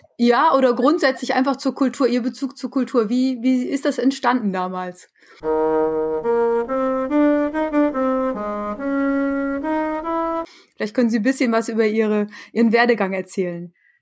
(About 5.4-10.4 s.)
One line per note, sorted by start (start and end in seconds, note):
5.42 6.22 D#3
6.22 6.64 A#3
6.67 7.09 C4
7.09 7.51 D4
7.52 7.71 D#4
7.71 7.92 D4
7.92 8.34 C4
8.34 8.76 G#3
8.77 9.61 C#4
9.62 10.03 D#4
10.03 10.45 E4